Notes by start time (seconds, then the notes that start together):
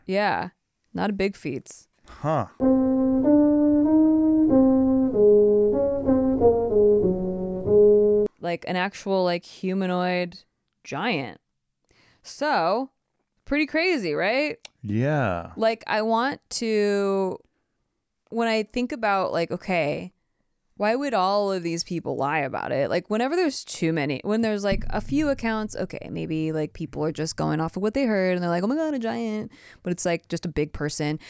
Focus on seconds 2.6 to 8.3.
2.60 C4
3.23 D4
3.84 D#4
4.49 C4
5.12 G#3
5.72 C#4
6.05 C4
6.40 A#3
6.69 G#3
7.02 F#3
7.65 G#3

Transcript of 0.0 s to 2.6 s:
Yeah. Not a big feats. Huh.